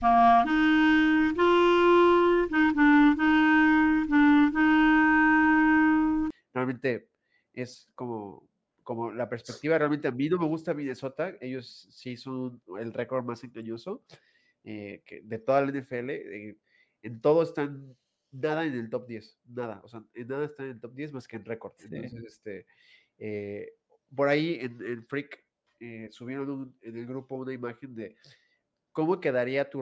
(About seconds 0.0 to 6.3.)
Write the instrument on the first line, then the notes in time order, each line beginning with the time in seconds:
clarinet
0.01 A#3
0.44 D#4
1.35 F4
2.49 D#4
2.74 D4
3.15 D#4
4.07 D4
4.51 D#4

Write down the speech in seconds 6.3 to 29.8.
realmente es como, como la perspectiva. Realmente a mí no me gusta Minnesota. Ellos sí son el récord más engañoso eh, que de toda la NFL. Eh, en todo están nada en el top 10, nada, o sea, en nada están en el top 10 más que en récord. Entonces, este, eh, por ahí en, Freak subieron en el grupo una imagen de cómo quedaría tu